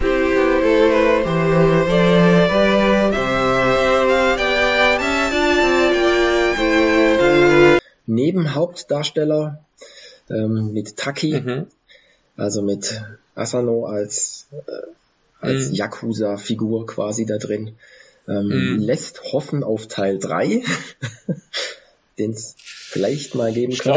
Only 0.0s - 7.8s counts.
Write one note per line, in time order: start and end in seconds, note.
0.00 0.31 C4
0.00 1.23 E4
0.00 0.62 G4
0.00 1.89 C5
0.34 0.62 B3
0.62 1.25 A3
0.62 0.90 A4
0.90 1.22 B4
1.23 1.86 E3
1.23 1.86 G4
1.23 2.47 C5
1.86 2.49 F3
1.86 2.50 A4
1.86 3.11 D5
2.47 3.12 G3
2.47 5.31 G4
2.47 3.10 B4
3.11 3.76 C3
3.11 4.36 C5
3.11 4.05 E5
3.76 4.38 C4
4.09 4.37 F5
4.36 5.00 B3
4.36 4.99 D5
4.36 4.98 G5
4.98 5.31 C#4
4.98 5.31 E5
4.98 5.92 A5
5.31 5.61 D4
5.31 6.56 F4
5.31 6.56 D5
5.61 5.92 C4
5.92 6.54 A#3
5.92 7.18 G5
6.56 7.18 A3
6.56 7.18 E4
6.56 7.48 C5
7.18 7.79 D3
7.18 7.79 F4
7.18 7.79 F5
7.48 7.79 B4